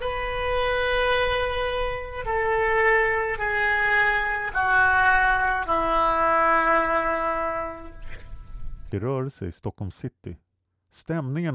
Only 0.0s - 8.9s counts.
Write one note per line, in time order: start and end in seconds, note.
0.00 2.25 B4
2.25 3.38 A4
3.38 4.51 G#4
4.53 5.66 F#4
5.66 7.92 E4